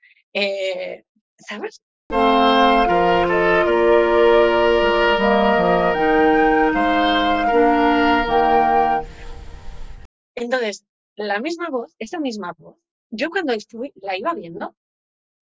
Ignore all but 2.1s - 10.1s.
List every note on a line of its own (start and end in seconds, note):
2.10 2.87 A3
2.10 2.85 C4
2.10 2.88 C5
2.10 3.27 F5
2.85 3.65 F3
2.85 5.16 F4
2.85 3.26 A#4
3.28 3.65 A4
3.28 3.66 D#5
3.65 4.81 A#3
3.65 6.73 A#4
3.65 5.19 D5
4.81 5.17 G#3
5.17 5.55 G3
5.17 5.95 A#3
5.17 5.93 D#5
5.56 5.94 F3
5.93 6.72 D#3
5.93 7.48 D#4
5.93 6.70 G5
6.73 7.51 G#3
6.73 7.47 C5
6.73 8.27 F5
7.47 8.26 A#3
7.47 8.24 D4
7.47 9.01 A#4
8.24 9.03 D#3
8.24 9.01 A#3
8.24 9.05 G5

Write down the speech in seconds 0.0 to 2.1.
Eh, ¿Sabes?